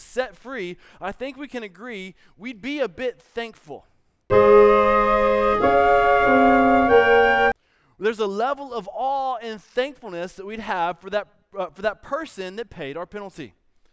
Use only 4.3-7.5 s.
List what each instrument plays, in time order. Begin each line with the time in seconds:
4.30 tuba G#3, clarinet G#4, saxophone C5, flute D#5
5.60 tuba C#4, saxophone C#5, flute F5
6.25 tuba C4
6.87 tuba A#3, clarinet A#4, flute G5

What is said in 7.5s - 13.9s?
There's a level of awe and thankfulness that we'd have for that, uh, for that person that paid our penalty.